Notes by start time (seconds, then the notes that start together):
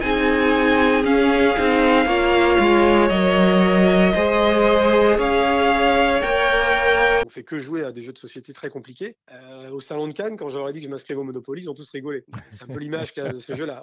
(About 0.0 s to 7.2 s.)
0.00 C4 D#4 G#4 G#5
1.03 C#4 F5
1.57 C4 D#4
2.05 A#3 F4 C#5
2.59 G#3
3.08 F#3 A#4 D#5
4.14 G#3 G#4 C5
5.17 C#4 C#5 F5
6.21 A#3 A#4 G5